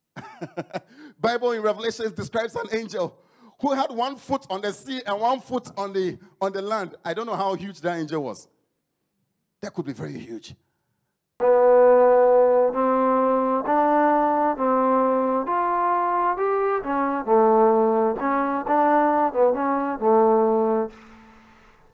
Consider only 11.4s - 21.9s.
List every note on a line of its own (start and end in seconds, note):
11.40 12.73 B3
12.73 13.64 C4
13.66 14.56 D4
14.56 15.46 C4
15.46 16.37 F4
16.37 16.82 G4
16.83 17.25 C#4
17.25 18.16 A3
18.20 18.65 C#4
18.67 19.33 D4
19.33 19.53 B3
19.53 19.98 C#4
19.98 20.89 A3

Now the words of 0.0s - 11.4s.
Bible in Revelation describes an angel who had one foot on the sea and one foot on the on the land. I don't know how huge that angel was. That could be very huge.